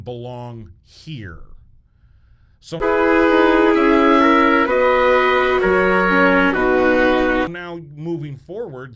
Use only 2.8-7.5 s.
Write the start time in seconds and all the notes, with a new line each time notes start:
2.80 E4 G#4 B4
3.29 D#4
3.74 C#4 E5
4.20 A#4
4.65 B3 F#4 B4 D#5
5.60 F#3 A#4 C#5
6.08 C#4
6.53 B2 D#4 F#4 B4